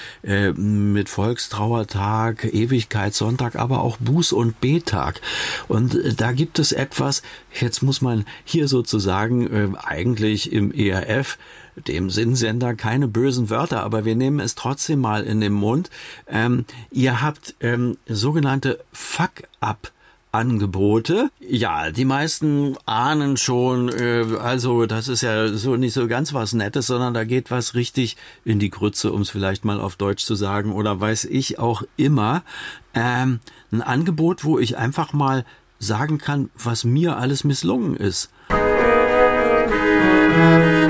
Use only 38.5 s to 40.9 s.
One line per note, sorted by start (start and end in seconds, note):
38.50 38.77 G#3
38.50 39.68 B3
38.50 39.69 D#4
38.50 39.70 G#4
38.79 39.09 A#3
39.10 39.39 B3
39.39 39.68 A#3
39.68 39.98 G#3
39.68 40.30 D#4
39.68 40.89 G#4
39.68 40.90 B4
40.00 40.30 F#3
40.30 40.90 E3
40.30 40.60 E4
40.60 40.90 D#4